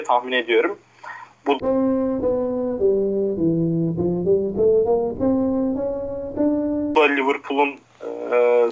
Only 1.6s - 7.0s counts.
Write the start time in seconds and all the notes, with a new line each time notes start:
1.62 C4
2.21 B3
2.79 G3
3.37 E3
3.97 F3
4.24 G3
4.56 A3
4.85 A#3
5.19 C4
5.75 C#4
6.36 D4